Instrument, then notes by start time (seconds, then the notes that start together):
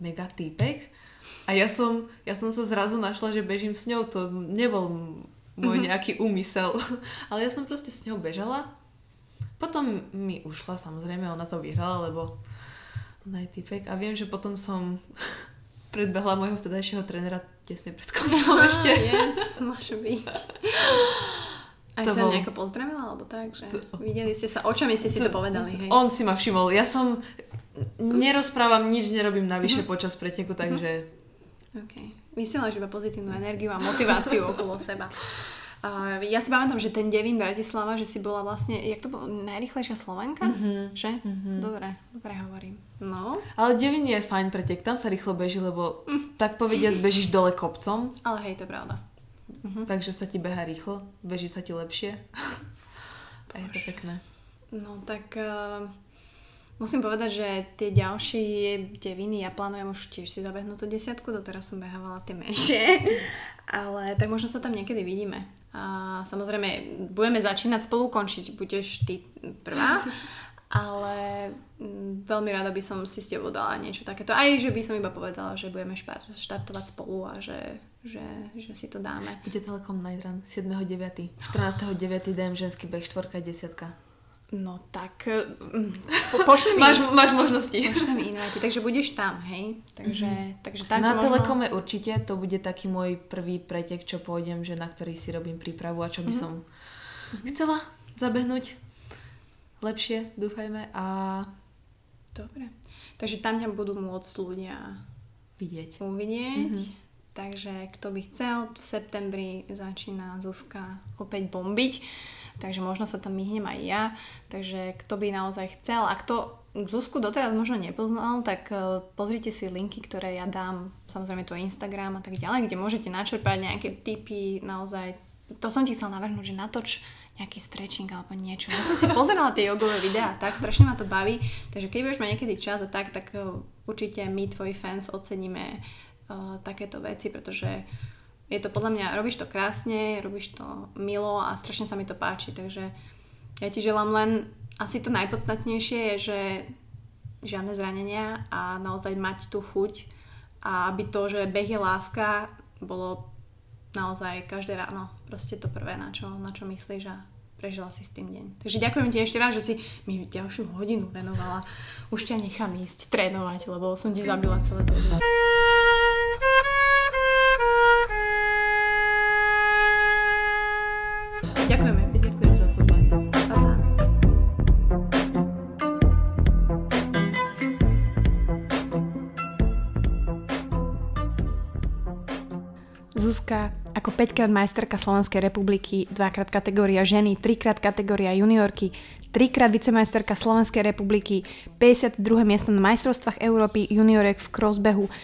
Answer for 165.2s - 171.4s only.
oboe
165.20 A#4
166.41 C5
166.62 C#5
167.12 C5
167.58 A#4
168.09 G#4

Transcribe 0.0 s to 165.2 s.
mega týpek. A ja som, ja som sa zrazu našla, že bežím s ňou, to nebol môj mhm. nejaký úmysel, ale ja som proste s ňou bežala. Potom mi ušla, samozrejme, ona to vyhrala, lebo ona je typek. A viem, že potom som predbehla môjho vtedajšieho trénera tesne pred koncom ešte. Yes, môže byť. Aj to sa bol... nejako pozdravila, alebo tak, že videli ste sa, očami ste si to, to povedali, hej? On si ma všimol. Ja som nerozprávam, nič nerobím navyše uh-huh. počas preteku, takže... OK. Vysielaš iba pozitívnu energiu a motiváciu okolo seba. Uh, ja si pamätám, že ten Devín Bratislava, že si bola vlastne, jak to bolo, najrychlejšia Slovenka? Mm-hmm. Že? Mm-hmm. Dobre, dobre hovorím. No. Ale Devín je fajn pretek, tam sa rýchlo beží, lebo mm. tak povediať bežíš dole kopcom. Ale hej, to je pravda. Mm-hmm. Takže sa ti beha rýchlo, beží sa ti lepšie. A je to pekné. No tak... Uh... Musím povedať, že tie ďalšie deviny, ja plánujem už tiež si zabehnúť tú desiatku, doteraz som behávala tie menšie, ale tak možno sa tam niekedy vidíme. A samozrejme, budeme začínať spolu končiť, budeš ty prvá, ale mm, veľmi rada by som si s tebou dala niečo takéto. Aj, že by som iba povedala, že budeme štartovať spolu a že, že, že si to dáme. Bude Telekom Night Run 7.9. 14.9. DM ženský beh 4 10. No tak, mm, po, pošli mi... máš, máš možnosti. Pošli mi invity, takže budeš tam, hej? Takže, mm-hmm. takže tam Na možno... Telekome určite, to bude taký môj prvý pretek, čo pôjdem, že na ktorý si robím prípravu a čo by mm-hmm. som mm-hmm. chcela zabehnúť lepšie, dúfajme. A... Dobre. Takže tam ťa budú môcť ľudia vidieť. Uvidieť. Mm-hmm. Takže kto by chcel, v septembri začína Zuzka opäť bombiť takže možno sa tam myhnem aj ja. Takže kto by naozaj chcel a kto Zuzku doteraz možno nepoznal, tak e, pozrite si linky, ktoré ja dám, samozrejme to Instagram a tak ďalej, kde môžete načerpať nejaké tipy naozaj to som ti chcela navrhnúť, že natoč nejaký stretching alebo niečo. Ja som si pozerala tie jogové videá, tak strašne ma to baví, takže keď budeš mať niekedy čas a tak, tak uh, určite my, tvoji fans, oceníme uh, takéto veci, pretože je to podľa mňa, robíš to krásne, robíš to milo a strašne sa mi to páči, takže ja ti želám len asi to najpodstatnejšie je, že žiadne zranenia a naozaj mať tú chuť a aby to, že beh je láska, bolo naozaj každé ráno proste to prvé, na čo, na čo myslíš a prežila si s tým deň. Takže ďakujem ti ešte raz, že si mi ďalšiu hodinu venovala. Už ťa nechám ísť trénovať, lebo som ti zabila celé to.